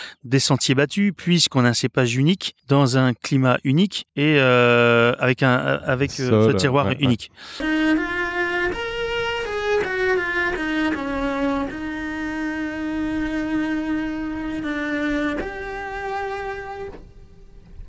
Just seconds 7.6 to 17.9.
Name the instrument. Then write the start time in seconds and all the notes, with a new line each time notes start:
cello
7.60 D#4
7.96 F4
8.72 A#4
9.45 G#4
9.84 F#4
10.17 F4
10.56 D#4
10.94 C#4
11.70 D#4
14.63 D4
15.40 G4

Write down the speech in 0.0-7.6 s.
des sentiers battus, puisqu'on a un cépage unique dans un climat unique et euh, avec un avec euh, ce terroir unique.